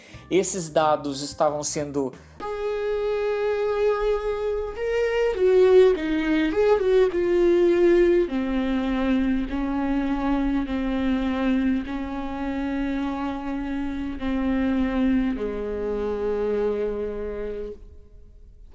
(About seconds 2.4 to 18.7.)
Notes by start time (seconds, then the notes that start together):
2.40 G#4
4.76 A#4
5.35 F#4
5.95 D#4
6.52 G#4
6.79 F#4
7.12 F4
8.28 C4
9.50 C#4
10.66 C4
11.85 C#4
14.19 C4
15.36 G#3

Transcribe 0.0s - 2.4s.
Esses dados estavam sendo uh,